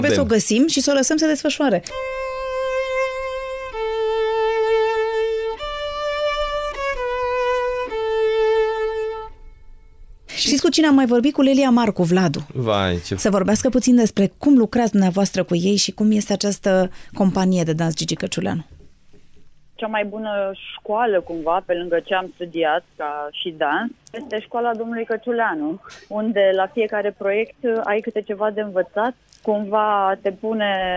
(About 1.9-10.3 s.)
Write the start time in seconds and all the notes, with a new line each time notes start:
1.90 C5
3.72 A4
5.58 D5
6.75 C#5
6.95 B4
7.89 A4